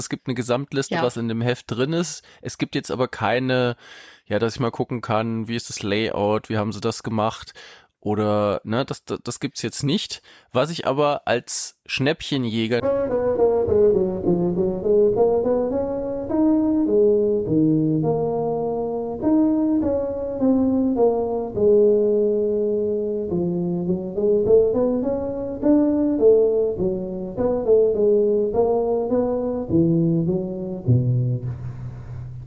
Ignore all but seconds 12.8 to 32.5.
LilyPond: \new Staff \with { instrumentName = "tuba" } { \time 4/4 \tempo 4 = 103 cis'8 b8 ais8 gis8 fis8 f8 fis8 gis8 | ais8 b8 cis'4 dis'4 gis4 | dis4 ais2 dis'4 | cis'4 c'4 ais4 gis4~ |
gis2 f4 fis8 gis8 | a8 b8 cis'4 d'4 a4 | fis4 b8 a8 gis4 ais4 | b4 e4 fis4 b,4 | }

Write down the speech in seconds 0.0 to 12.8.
es gibt eine Gesamtliste, ja. was in dem Heft drin ist. Es gibt jetzt aber keine, ja, dass ich mal gucken kann, wie ist das Layout, wie haben sie das gemacht oder ne, das, das, das gibt's jetzt nicht. Was ich aber als Schnäppchenjäger